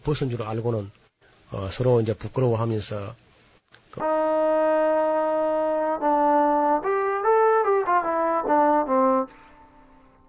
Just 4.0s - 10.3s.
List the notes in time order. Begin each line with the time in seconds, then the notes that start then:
4.00 D#4
6.00 D4
6.83 G4
7.24 A4
7.64 G4
7.86 F4
8.03 E4
8.47 D4
8.86 C4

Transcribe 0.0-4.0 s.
벗은 줄 알고는 어, 서로 이제 부끄러워하면서 그